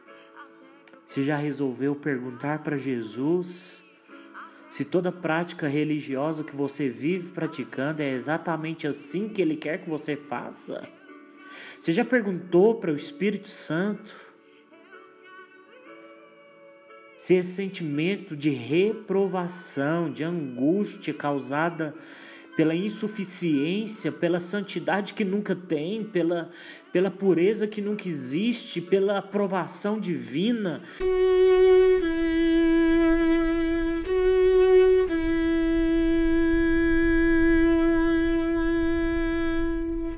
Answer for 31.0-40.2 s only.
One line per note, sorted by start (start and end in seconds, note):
31.00 32.01 F#4
32.01 34.05 E4
34.05 35.07 F#4
35.09 40.17 E4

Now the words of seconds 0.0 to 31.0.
Você já resolveu perguntar para Jesus se toda prática religiosa que você vive praticando é exatamente assim que Ele quer que você faça? Você já perguntou para o Espírito Santo se esse sentimento de reprovação, de angústia causada pela insuficiência, pela santidade que nunca tem, pela, pela pureza que nunca existe, pela aprovação divina